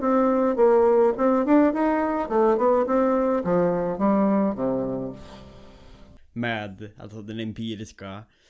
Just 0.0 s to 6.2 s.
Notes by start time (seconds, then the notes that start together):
0.00 C4
0.56 A#3
1.17 C4
1.45 D4
1.73 D#4
2.29 A3
2.57 B3
2.86 C4
3.44 F3
3.98 G3
4.55 C3